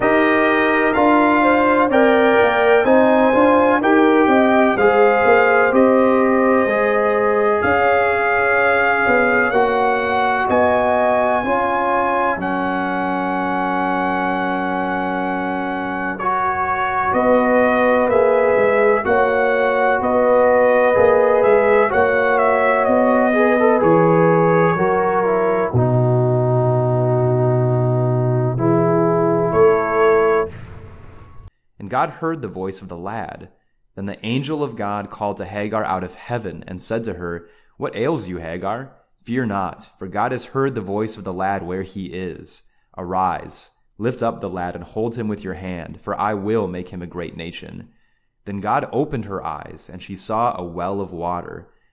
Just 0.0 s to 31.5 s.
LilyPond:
<<
  \new Staff \with { instrumentName = "trumpet" } { \time 4/4 \tempo 4 = 63 dis''4 f''4 g''4 gis''4 | g''4 f''4 dis''2 | f''2 fis''4 gis''4~ | gis''4 fis''2.~ |
fis''4 cis''4 dis''4 e''4 | fis''4 dis''4. e''8 fis''8 e''8 | dis''4 cis''2 b'4~ | b'2. cis''4 | }
  \new Staff \with { instrumentName = "horn" } { \time 4/4 ais'4. c''8 d''4 c''4 | ais'8 dis''8 c''2. | cis''2. dis''4 | cis''4 ais'2.~ |
ais'2 b'2 | cis''4 b'2 cis''4~ | cis''8 b'4. ais'4 fis'4~ | fis'2 gis'4 a'4 | }
  \new Staff \with { instrumentName = "trombone" } { \time 4/4 g'4 f'4 ais'4 dis'8 f'8 | g'4 gis'4 g'4 gis'4~ | gis'2 fis'2 | f'4 cis'2.~ |
cis'4 fis'2 gis'4 | fis'2 gis'4 fis'4~ | fis'8 gis'16 a'16 gis'4 fis'8 e'8 dis'4~ | dis'2 e'2 | }
  \new Staff \with { instrumentName = "tuba" } { \time 4/4 dis'4 d'4 c'8 ais8 c'8 d'8 | dis'8 c'8 gis8 ais8 c'4 gis4 | cis'4. b8 ais4 b4 | cis'4 fis2.~ |
fis2 b4 ais8 gis8 | ais4 b4 ais8 gis8 ais4 | b4 e4 fis4 b,4~ | b,2 e4 a4 | }
>>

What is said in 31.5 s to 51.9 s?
And God heard the voice of the lad. Then the angel of God called to Hagar out of heaven and said to her, What ails you, Hagar? Fear not, for God has heard the voice of the lad where he is. Arise, lift up the lad and hold him with your hand, for I will make him a great nation. Then God opened her eyes, and she saw a well of water.